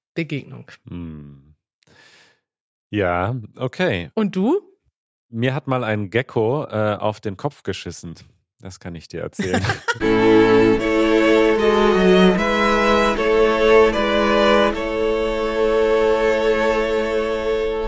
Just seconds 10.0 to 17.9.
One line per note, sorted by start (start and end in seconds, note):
10.00 10.77 A2
10.00 10.79 C#4
10.00 10.78 E4
10.00 10.79 A4
10.77 11.56 A3
10.77 11.58 E4
10.77 12.38 A4
10.77 11.58 C#5
11.56 11.95 G#3
11.56 12.34 F#4
11.56 12.37 D#5
11.95 12.35 F#3
12.34 13.15 G#3
12.34 17.86 E4
12.34 13.16 B4
12.34 13.16 E5
13.16 13.95 A3
13.16 13.93 A4
13.16 13.92 C#5
13.92 14.73 G#3
13.92 14.72 B4
13.92 14.71 D5
14.73 17.88 A3
14.73 17.88 A4
14.73 17.88 C#5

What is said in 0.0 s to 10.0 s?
Begegnung. Hm. Ja, okay. Und du? Mir hat mal ein Gecko äh, auf den Kopf geschissen. Das kann ich dir erzählen,